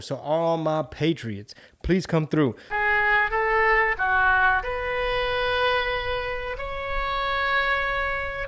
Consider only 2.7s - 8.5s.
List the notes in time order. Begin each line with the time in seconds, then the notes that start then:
2.70 G#4
3.30 A4
3.98 F#4
4.63 B4
6.58 C#5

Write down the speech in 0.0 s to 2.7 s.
So all my patriots, please come through.